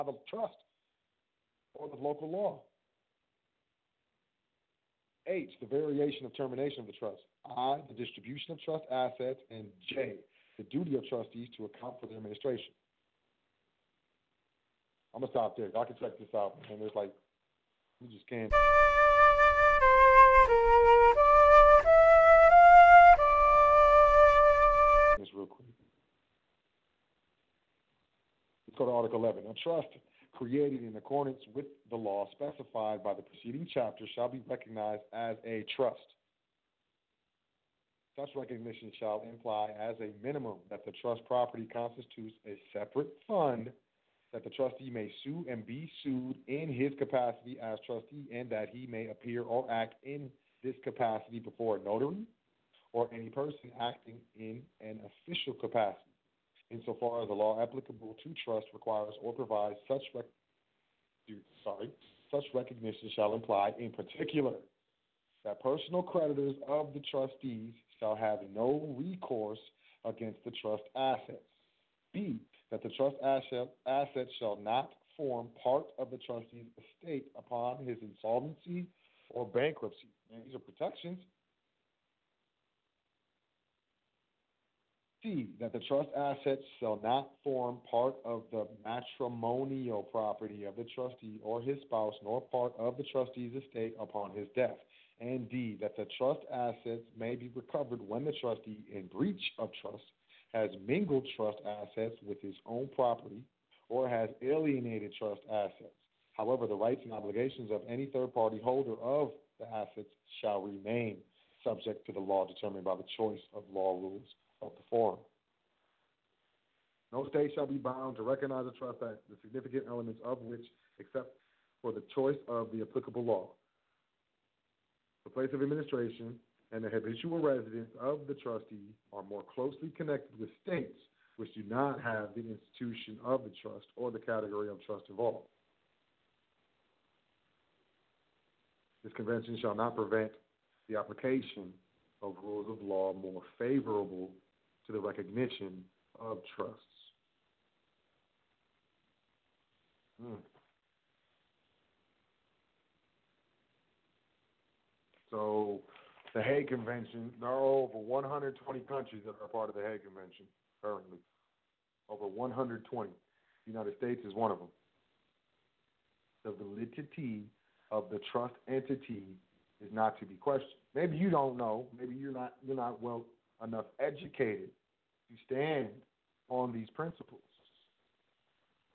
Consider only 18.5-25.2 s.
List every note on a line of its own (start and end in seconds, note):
18.52 19.80 D5
19.80 20.47 C5
20.47 21.14 A#4
21.15 21.82 D5
21.84 22.49 E5
22.49 23.16 F5
23.17 25.17 D5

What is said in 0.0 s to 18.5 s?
the trust or the local law. H. The variation of termination of the trust. I. The distribution of trust assets. And J the duty of trustees to account for their administration. I'm gonna stop there. Y'all can check this out. And there's like, let me just scan